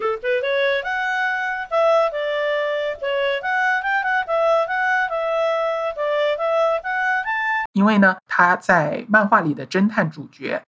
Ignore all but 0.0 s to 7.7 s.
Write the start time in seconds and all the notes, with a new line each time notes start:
0.00 A4
0.22 B4
0.42 C#5
0.83 F#5
1.70 E5
2.11 D5
3.01 C#5
3.42 F#5
3.82 G5
4.03 F#5
4.26 E5
4.67 F#5
5.09 E5
5.95 D5
6.37 E5
6.83 F#5
7.24 A5